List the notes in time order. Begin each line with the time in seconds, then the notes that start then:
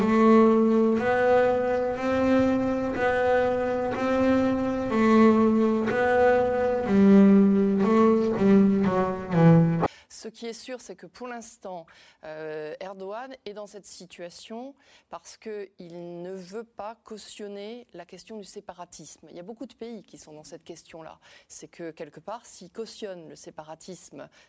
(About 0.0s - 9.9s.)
0.00 A3
0.98 B3
1.96 C4
2.95 B3
3.94 C4
4.90 A3
5.90 B3
6.86 G3
7.83 A3
8.37 G3
8.84 F#3
9.33 E3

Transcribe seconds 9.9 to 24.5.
Ce qui est sûr, c'est que pour l'instant, Erdogan est dans cette situation parce qu'il ne veut pas cautionner la question du séparatisme. Il y a beaucoup de pays qui sont dans cette question-là. C'est que quelque part, s'il cautionne le séparatisme